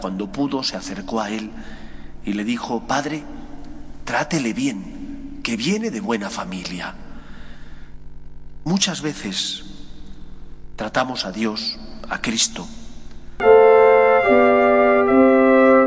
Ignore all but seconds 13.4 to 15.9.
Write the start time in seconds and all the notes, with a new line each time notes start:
13.40 A3 A4 C5 F5
14.23 B3 G4 D5
15.06 C4 C5 E5